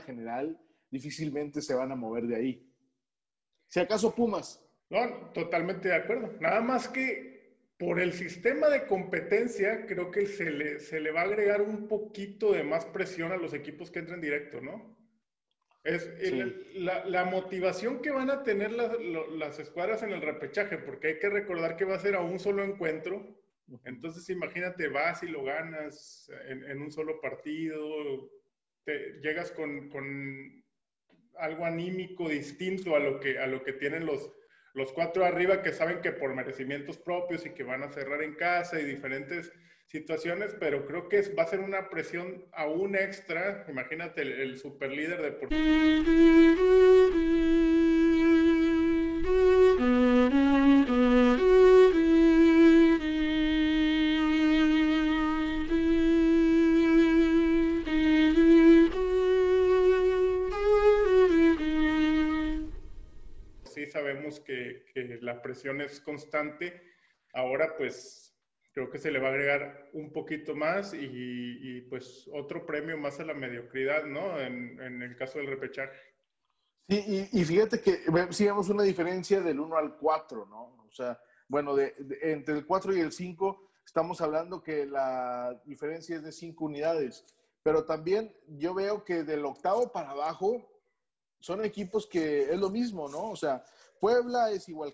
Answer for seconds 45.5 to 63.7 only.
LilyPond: \new Staff \with { instrumentName = "viola" } { \time 4/4 \tempo 4 = 112 dis'4 e'4 fis'4 e'4~ | e'2. fis'4 | b4 cis'4 b4 fis'4 | e'2 dis'2~ |
dis'2. e'4~ | e'2. dis'4 | e'4 fis'2. | gis'4 fis'8 e'8 dis'2 | }